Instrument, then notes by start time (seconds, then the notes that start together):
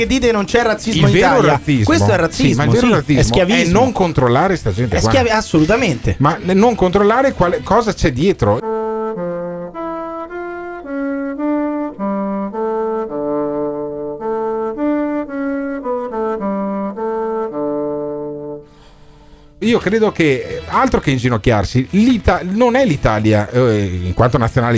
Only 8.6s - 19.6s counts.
bassoon
8.60 A3
9.14 F3
9.73 E4
10.28 F4
10.83 C#4
11.36 D4
11.98 G3
12.51 A3
13.07 D3
14.19 A3
14.75 D4
15.26 C#4
15.82 B3
16.10 A3
16.39 G3
16.95 A3
17.50 D3